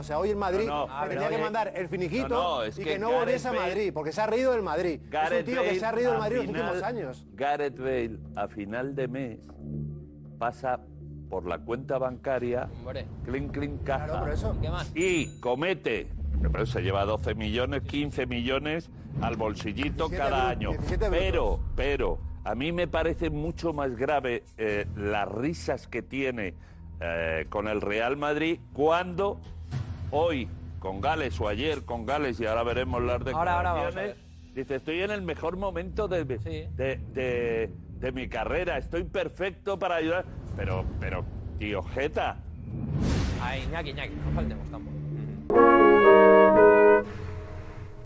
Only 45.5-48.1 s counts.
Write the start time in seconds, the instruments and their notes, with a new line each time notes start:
45.50 tuba A#3, trombone C#4, horn F4, trumpet C#5
45.77 tuba G#3
46.01 tuba G3, trombone D#4, horn A#4
46.54 tuba G#3, horn G#4, trumpet B4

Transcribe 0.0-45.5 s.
O sea, hoy el Madrid No, no. le tenía pero- que mandar el finiquito y que no volviese a Madrid, porque se ha reído del Madrid. es un tío que se ha reído del Madrid los últimos años. Gareth Bale a final de mes pasa por la cuenta bancaria, Hombre. clink, clink, caja. Claro, por eso. ¿Qué más? Y comete, pero se lleva 12 millones, 15 millones al bolsillito 17 cada año. 17 Pero, pero, a mí me parece mucho más grave eh, las risas que tiene eh, con el Real Madrid cuando hoy con Gales o ayer con Gales y ahora veremos las Ahora, ahora vamos a declaraciones, dice estoy en el mejor momento de, Sí. de, de- de mi carrera, estoy perfecto para ayudar, pero, pero, tío Jeta, Ay, Iñaki, Iñaki, no faltemos tampoco.